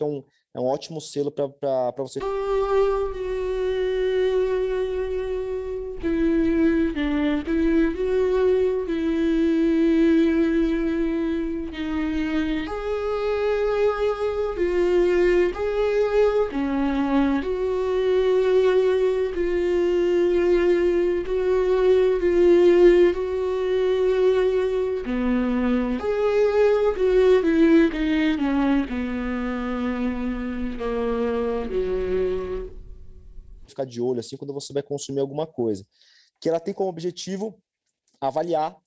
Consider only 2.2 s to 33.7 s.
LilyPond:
\new Staff \with { instrumentName = "viola" } { \time 4/4 \tempo 4 = 63 g'4 fis'2. | e'4 d'8 e'8 fis'4 e'4~ | e'2 dis'4 gis'4~ | gis'4 f'4 gis'4 cis'4 |
fis'2 f'2 | fis'4 f'4 fis'2 | b4 gis'4 fis'8 e'8 dis'8 cis'8 | b2 ais4 fis4 | }